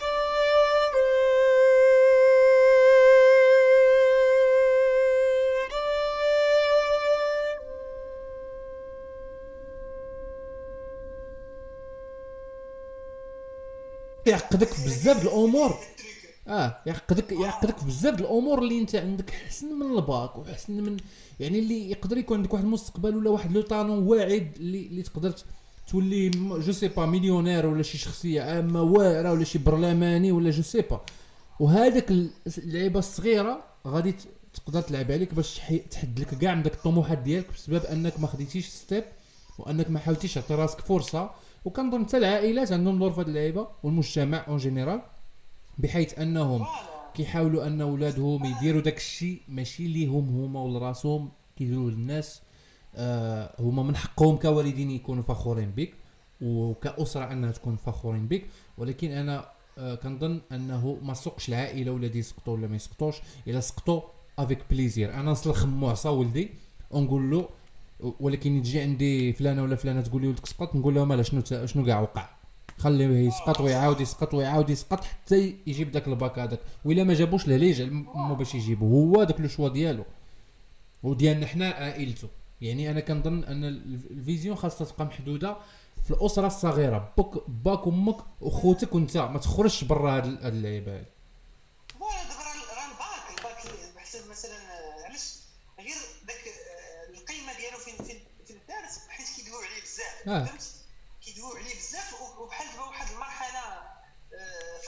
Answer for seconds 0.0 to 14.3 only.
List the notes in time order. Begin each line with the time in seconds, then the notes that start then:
0.00 D5
0.93 C5
5.70 D5
7.57 C5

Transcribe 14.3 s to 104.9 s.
يعقدك بزاف الأمور. آه يعقدك يعقدك بزاف الأمور اللي أنت عندك حسن من الباك وحسن من يعني اللي يقدر يكون عندك واحد المستقبل ولا واحد le talent واعر اللي اللي تقدر تولي je sais pas مليونير ولا شي شخصية عامة واعرة ولا شي برلماني ولا je sais pas وهذاك ال- اللعيبة الصغيرة غادي تقدر تلعب عليك باش تحد لك كاع من داك الطموحات ديالك بسبب أنك ما خديتيش step وأنك ما حاولتيش تعطي راسك فرصة وكنظن حتى العائلات عندهم دور في هذه اللعيبة والمجتمع en général بحيث أنهم. كيحاولوا أن ولادهم يديروا داك الشيء ماشي ليهم هما ولا راسهم كيديروا للناس آه هما من حقهم كوالدين يكونوا فخورين بك وكأسرة أنها تكون فخورين بك. ولكن أنا آه كنظن أنه ما سوقش العائلة ولادي يسقطوا ولا ما يسقطوش. إلا سقطوا avec plaisir أنا نسلخو عصا ولدي ونقول له ولكن تجي عندي فلانة ولا فلانة تقول لي ولدك سقط نقول لهم لا شنو شنو كاع وقع؟ خليه يسقط ويعاود يسقط ويعاود يسقط حتى يجيب داك الباك هذاك. وإلا ما جابوش لا ليج مو باش يجيبو. هو داك le choix ديالو. وديالنا حنا عائلته. يعني أنا كنظن أن ال- ال vision خاصها تبقى محدودة في الأسرة الصغيرة. بك باك أمك وخوتك وأنت ما تخرجش برا هاد ال- هاد اللعيبة هادي. voilà دابا راه الباك الباك بحسب مثلا آه، علاش؟ غير داك آه، القيمة ديالو فين فين فين دارت حيت كيدويو عليه بزاف.